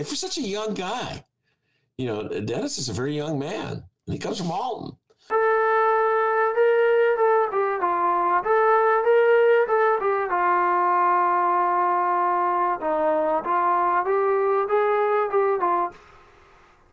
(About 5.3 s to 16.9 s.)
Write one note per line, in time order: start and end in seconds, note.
5.30 6.55 A4
6.55 7.16 A#4
7.16 7.47 A4
7.51 7.81 G4
7.81 8.43 F4
8.43 9.04 A4
9.04 9.66 A#4
9.67 9.98 A4
10.00 10.30 G4
10.30 12.80 F4
12.81 13.43 D#4
13.43 14.05 F4
14.05 14.67 G4
14.68 15.30 G#4
15.30 15.60 G4
15.60 15.91 F4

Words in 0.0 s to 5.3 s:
For such a young guy, you know, Dennis is a very young man, and he comes from Alton.